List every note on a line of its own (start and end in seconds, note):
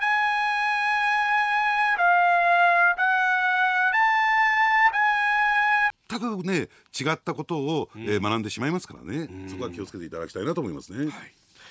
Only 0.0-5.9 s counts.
0.00 1.97 G#5
1.97 2.96 F5
2.97 3.93 F#5
3.93 4.91 A5
4.92 5.90 G#5